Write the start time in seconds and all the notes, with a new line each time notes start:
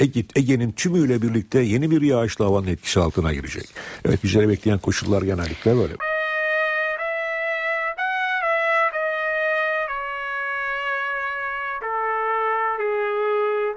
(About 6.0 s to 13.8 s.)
6.00 D#5
6.98 E5
7.97 F#5
8.41 E5
8.92 D#5
9.88 C#5
11.82 A4
12.78 G#4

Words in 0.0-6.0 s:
Ege'nin tümüyle birlikte yeni bir yağışlı havanın etkisi altına girecek. Evet bizlere bekleyen koşullar genellikle böyle.